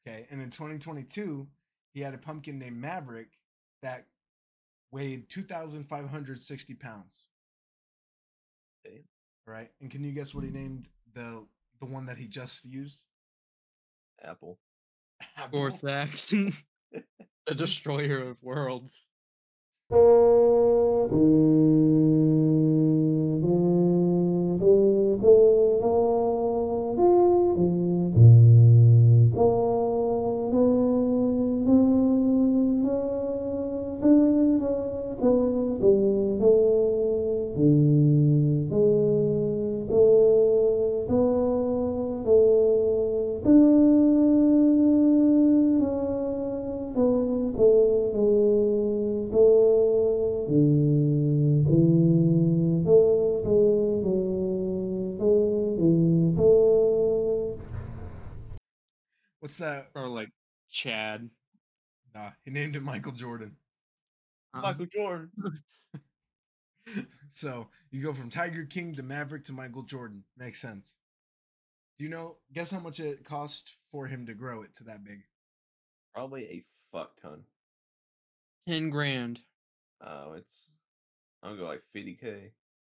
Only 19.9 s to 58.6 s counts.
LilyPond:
\new Staff \with { instrumentName = "tuba" } { \time 4/4 \tempo 4 = 51 ais4 dis2 f4 | g8 a8 ais4 f'8 f8 ais,4 | ais4 b4 c'4 cis'4 | d'8 cis'8 b8 g8 a4 d4 |
gis4 a4 b4 a4 | d'2 cis'4 b8 a8 | gis4 a4 d4 e4 | a8 gis8 fis4 gis8 e8 a4 | }